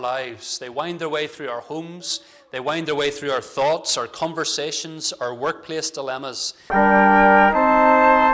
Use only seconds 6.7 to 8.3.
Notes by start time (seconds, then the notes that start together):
6.70 G3 D4 A#4 G5
7.50 C4 D#4 C5 A5